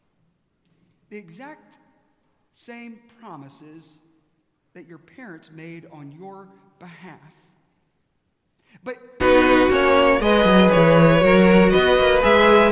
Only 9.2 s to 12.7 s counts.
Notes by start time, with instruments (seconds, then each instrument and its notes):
9.20 cello B3, viola D#4, violin F#4 B4
9.69 cello A#3, viola C#4, violin C#5
10.20 cello G#3, viola G#4, violin B4 D#5
10.45 cello F#3
10.71 cello E3, violin C#5
11.20 cello F#3, viola F#4, violin A#4
11.69 cello B3, violin B4 D#5
11.98 cello A#3
12.21 cello G#3, viola G#4, violin E5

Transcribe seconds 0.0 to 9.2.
the exact same promises that your parents made on your behalf. But